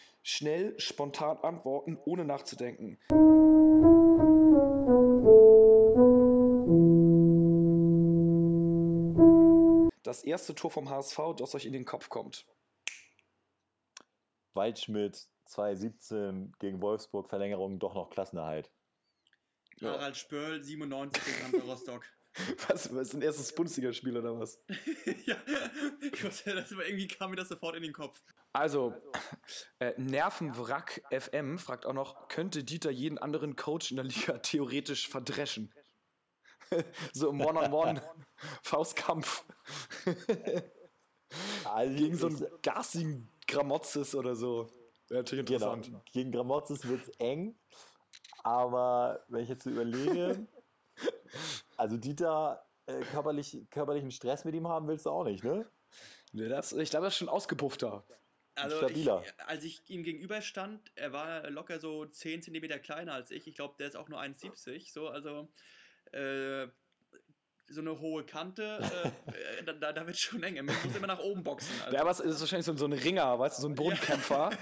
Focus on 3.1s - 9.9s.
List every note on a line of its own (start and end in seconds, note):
3.10 3.81 D#4
3.82 4.18 E4
4.18 4.51 D#4
4.51 4.86 C#4
4.86 5.22 B3
5.24 5.95 A3
5.95 6.66 B3
6.66 9.16 E3
9.17 9.89 E4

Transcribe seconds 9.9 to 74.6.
Das erste Tor vom HSV, das euch in den Kopf kommt. Waldschmidt 2017 gegen Wolfsburg, Verlängerung, doch noch Klassenerhalt. Harald Spörl, 97 gegen Hansa Rostock. Was, was ist ein erstes Bundesligaspiel oder was? ja, das war, irgendwie kam mir das sofort in den Kopf. Also, äh, Nervenwrack FM fragt auch noch, könnte Dieter jeden anderen Coach in der Liga theoretisch verdreschen? so im One-on-One, Faustkampf. also Gegen so einen garstigen Gramotzes oder so. Wäre natürlich genau, interessant. Genau. Gegen Gramotzes wird es eng, aber wenn ich jetzt so überlege, also Dieter, äh, körperlich, körperlichen Stress mit ihm haben willst du auch nicht, ne? Nee, das, ich glaube, das ist schon ausgepuffter. Also stabiler. Ich, als ich ihm gegenüberstand, er war locker so 10 cm kleiner als ich. Ich glaube, der ist auch nur 1,70. So, also äh, so eine hohe Kante, äh, äh da, da wird schon eng. Man muss immer nach oben boxen. Also. Der was ist wahrscheinlich so, so ein Ringer, weißt du, so ein Bodenkämpfer.